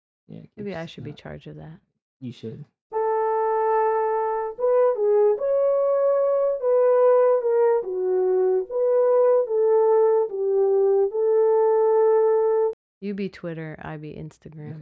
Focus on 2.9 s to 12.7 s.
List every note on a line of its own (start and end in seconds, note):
2.91 4.56 A4
4.58 4.95 B4
4.95 5.36 G#4
5.38 6.60 C#5
6.60 7.41 B4
7.41 7.82 A#4
7.83 8.65 F#4
8.69 9.46 B4
9.46 10.29 A4
10.29 11.10 G4
11.10 12.73 A4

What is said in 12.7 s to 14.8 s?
You be Twitter, I be Instagram.